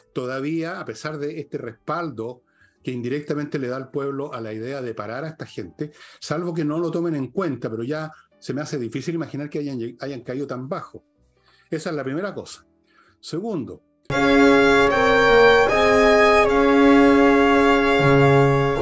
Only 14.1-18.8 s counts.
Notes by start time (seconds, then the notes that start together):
14.10 C#4 G#4 C#5 F5
14.90 C4 A#4 G5
15.28 A#3
15.68 C4 G#4 D#5 G#5
16.44 C#4 C#5 F5
17.99 C#3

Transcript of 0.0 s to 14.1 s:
todavía, a pesar de este respaldo que indirectamente le da al pueblo a la idea de parar a esta gente, salvo que no lo tomen en cuenta, pero ya se me hace difícil imaginar que hayan, caído tan bajo. Esa es la primera cosa. Segundo,